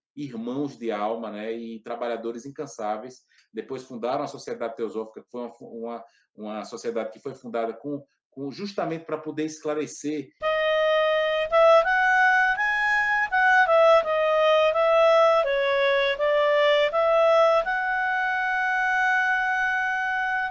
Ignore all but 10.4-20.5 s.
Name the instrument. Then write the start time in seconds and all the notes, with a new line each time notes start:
clarinet
10.41 D#5
11.50 E5
11.84 F#5
12.56 G#5
13.30 F#5
13.67 E5
14.03 D#5
14.73 E5
15.44 C#5
16.18 D5
16.91 E5
17.64 F#5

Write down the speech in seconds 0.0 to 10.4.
irmãos de alma, né? E trabalhadores incansáveis depois fundaram a Sociedade Teosófica, que foi uma, uma, uma sociedade que foi fundada com, com justamente para poder esclarecer